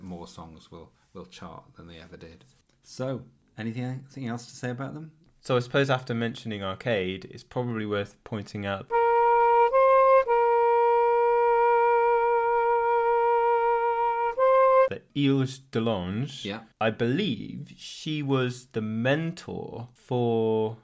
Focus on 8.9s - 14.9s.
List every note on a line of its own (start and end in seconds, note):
8.90 9.70 A#4
9.70 10.24 C5
10.25 14.34 A#4
14.36 14.88 C5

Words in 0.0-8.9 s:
more songs will, will chart than they ever did. So, anything, anything else to say about them? So I suppose after mentioning Arcade, it's probably worth pointing out